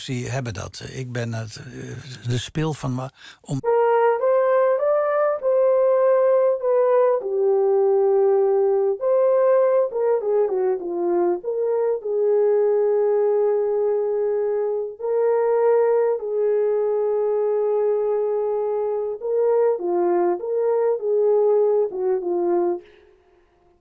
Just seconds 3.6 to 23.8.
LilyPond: \new Staff \with { instrumentName = "horn" } { \time 4/4 \tempo 4 = 100 ais'4 c''4 d''4 c''4~ | c''4 b'4 g'2~ | g'4 c''4. ais'8 gis'8 fis'8 | f'4 ais'4 gis'2~ |
gis'2. ais'4~ | ais'4 gis'2.~ | gis'2 ais'4 f'4 | ais'4 gis'4. fis'8 f'4 | }